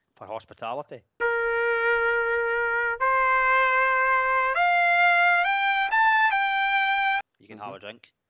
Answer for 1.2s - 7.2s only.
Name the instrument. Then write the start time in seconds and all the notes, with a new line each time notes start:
trumpet
1.20 A#4
2.99 C5
4.55 F5
5.44 G5
5.91 A5
6.31 G5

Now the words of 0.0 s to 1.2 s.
for hospitality,